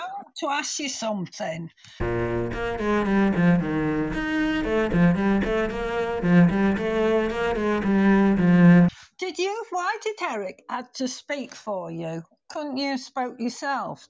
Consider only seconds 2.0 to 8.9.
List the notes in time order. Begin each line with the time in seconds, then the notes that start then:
2.00 A#2
2.53 A#3
2.79 G#3
3.05 G3
3.36 F3
3.59 D#3
4.13 D#4
4.64 A3
4.92 F3
5.15 G3
5.44 A3
5.70 A#3
6.22 F3
6.50 G3
6.77 A3
7.30 A#3
7.55 G#3
7.84 G3
8.37 F3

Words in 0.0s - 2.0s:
I want to ask you something.